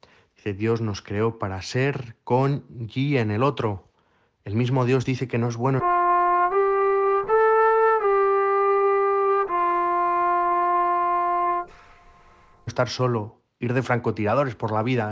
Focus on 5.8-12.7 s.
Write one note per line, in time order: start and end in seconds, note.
5.80 6.51 F4
6.51 7.24 G4
7.28 8.00 A4
8.00 9.47 G4
9.48 11.67 F4